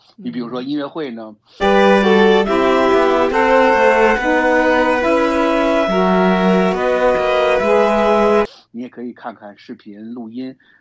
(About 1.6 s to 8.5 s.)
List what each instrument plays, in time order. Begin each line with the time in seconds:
1.60 cello G3, saxophone G4, violin B4, clarinet D5
2.00 saxophone F#4, violin A4
2.44 cello C4, saxophone E4, violin G4, clarinet E5
2.92 cello B3
3.30 cello C4, saxophone A4, violin C5, clarinet F#5
3.73 cello A3
4.17 cello B3, saxophone D#4, violin B4
4.99 cello C#4, saxophone E4, clarinet E5
5.87 cello F#3, saxophone F#4, violin A#4
6.71 cello B3, violin B4, clarinet D#5
7.17 cello A#3
7.58 cello G#3, saxophone G#4, clarinet E5